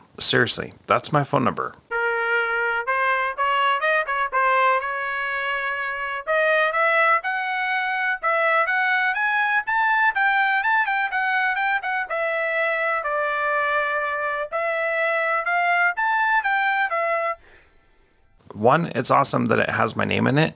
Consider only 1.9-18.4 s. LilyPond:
\new Staff \with { instrumentName = "trumpet" } { \time 4/4 \tempo 4 = 124 ais'2 c''4 cis''4 | dis''8 cis''8 c''4 cis''2~ | cis''4 dis''4 e''4 fis''4~ | fis''4 e''4 fis''4 gis''4 |
a''4 g''4 a''8 g''8 fis''4 | g''8 fis''8 e''2 d''4~ | d''2 e''2 | f''4 a''4 g''4 e''4 | }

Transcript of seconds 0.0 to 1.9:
Seriously, that's my phone number